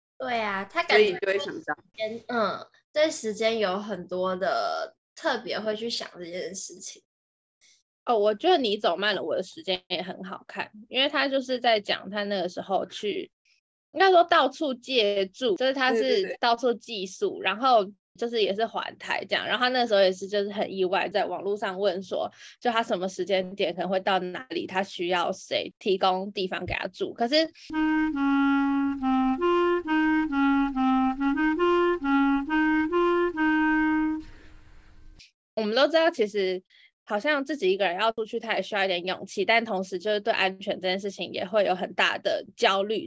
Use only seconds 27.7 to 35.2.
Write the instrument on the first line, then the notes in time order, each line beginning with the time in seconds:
clarinet
27.70 D#4
28.11 C#4
28.98 C4
29.38 F4
29.84 D#4
30.27 C#4
30.72 C4
31.16 C#4
31.34 D#4
31.55 F4
31.99 C#4
32.46 D#4
32.88 F4
33.33 D#4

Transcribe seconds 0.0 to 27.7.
对啊，他感觉就会想到，嗯，对时间有很多的特别会去想这件事情。哦，我觉得你走慢了，我的时间也很好看，因为他就是在讲他那个时候去，应该说到处借住，就是他是到处寄宿，然后就是也是环台这样，然后他那时候也是就是很意外，在网络上问说，就他什么时间点可能会到哪里，他需要谁提供地方给他住，可是